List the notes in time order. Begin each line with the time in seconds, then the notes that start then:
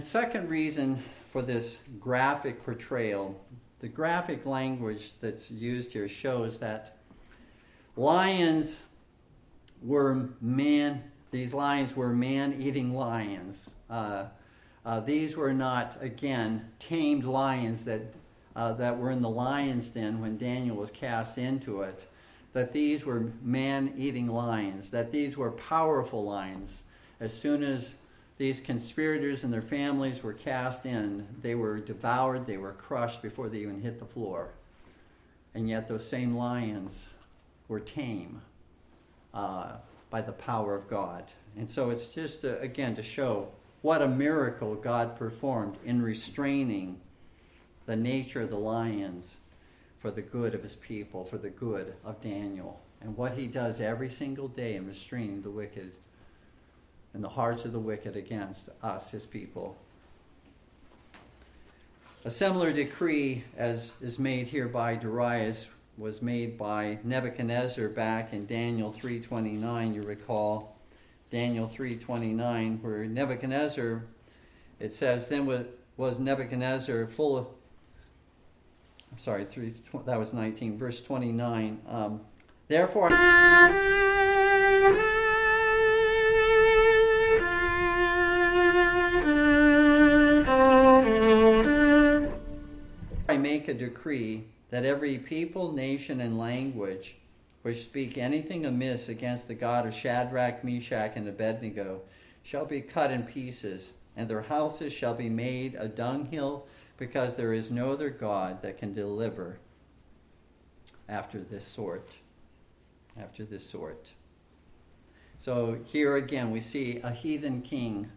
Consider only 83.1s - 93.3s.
83.10 F4
83.69 G4
84.93 A4
87.39 F4
89.23 D4
90.46 C4
91.03 A3
91.64 D4